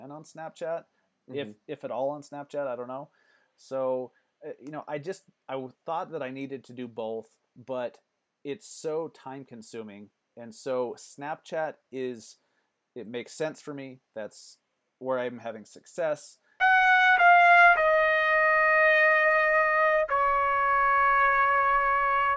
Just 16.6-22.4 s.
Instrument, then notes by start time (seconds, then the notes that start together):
trumpet
16.60 F#5
17.18 F5
17.76 D#5
20.09 C#5